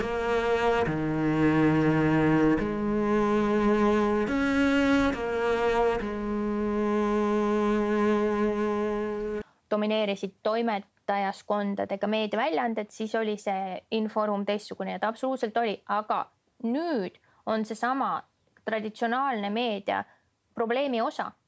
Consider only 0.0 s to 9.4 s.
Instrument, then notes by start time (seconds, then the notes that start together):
cello
0.00 A#3
0.86 D#3
2.59 G#3
4.27 C#4
5.13 A#3
6.00 G#3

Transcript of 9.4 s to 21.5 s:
domineerisid toimetajaskondadega meediaväljaanded, siis oli see inforuum teistsugune ja ta absoluutselt oli, aga nüüd on seesama traditsionaalne meedia probleemi osa